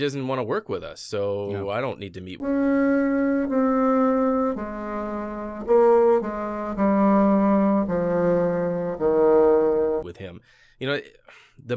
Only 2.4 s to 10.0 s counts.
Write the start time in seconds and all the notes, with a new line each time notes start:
2.40 C#4
3.48 C4
4.55 G#3
5.66 A#3
6.21 G#3
6.76 G3
7.87 F3
8.98 D#3